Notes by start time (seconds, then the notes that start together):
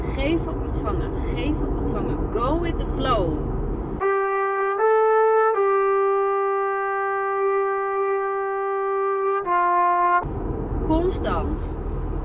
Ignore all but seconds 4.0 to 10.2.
4.00 G4
4.78 A4
5.54 G4
9.44 F4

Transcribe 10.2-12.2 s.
Constant.